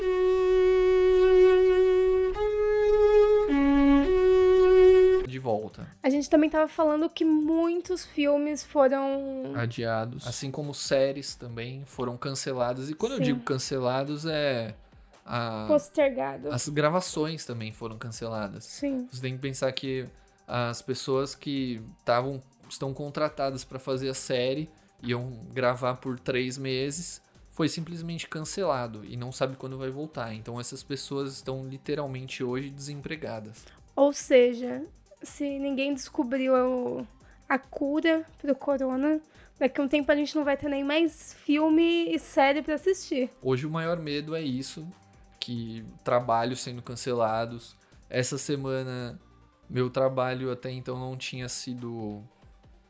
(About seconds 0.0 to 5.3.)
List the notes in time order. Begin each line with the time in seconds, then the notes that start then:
0.00 F#4
2.34 G#4
3.48 C#4
4.04 F#4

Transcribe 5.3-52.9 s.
de volta. A gente também tava falando que muitos filmes foram. adiados. Assim como séries também foram canceladas. E quando eu Sim. digo cancelados, é. A, postergados. as gravações também foram canceladas. Sim. Você tem que pensar que as pessoas que estavam estão contratadas para fazer a série iam gravar por três meses. Foi simplesmente cancelado e não sabe quando vai voltar. Então essas pessoas estão literalmente hoje desempregadas. Ou seja, se ninguém descobriu a cura pro corona, daqui a um tempo a gente não vai ter nem mais filme e série pra assistir. Hoje o maior medo é isso, que trabalhos sendo cancelados. Essa semana meu trabalho até então não tinha sido